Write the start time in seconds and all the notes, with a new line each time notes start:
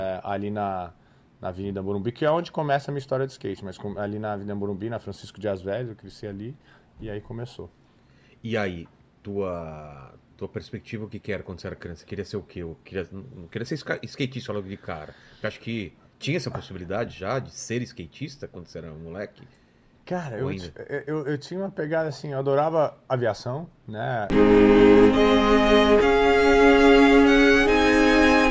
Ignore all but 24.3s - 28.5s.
24.30 G#2 C4 D#4 G#4
25.13 G#3 G#4 D#5
25.99 C#4 F5
27.26 F#5
27.65 C4 D#4 G#5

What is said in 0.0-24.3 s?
é, ali na, na Avenida Morumbi, que é onde começa a minha história de skate, mas com- ali na Avenida Morumbi, na Francisco Dias Velho, eu cresci ali e aí começou. E aí, tua, tua perspectiva, o que que era quando você era criança? Você queria ser o quê? Eu queria, não queria ser ska- skatista logo de cara. Eu acho que tinha essa possibilidade já de ser skatista quando você era moleque? Cara, eu, eu, eu tinha uma pegada assim, eu adorava aviação, né?